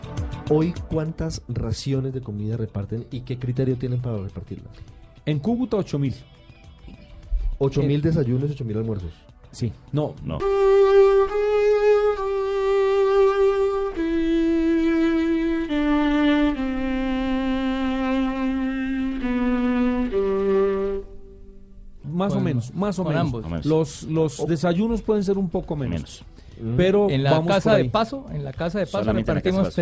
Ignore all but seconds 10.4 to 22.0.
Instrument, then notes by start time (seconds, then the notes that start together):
viola
10.40 G4
11.29 G#4
12.16 G4
13.96 E4
15.68 D4
16.55 C4
19.22 B3
20.11 G3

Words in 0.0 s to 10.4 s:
Hoy, ¿cuántas raciones de comida reparten y qué criterio tienen para repartirlas? en Cúcuta 8000. 8 mil desayunos, 8 mil almuerzos. Sí, no, No.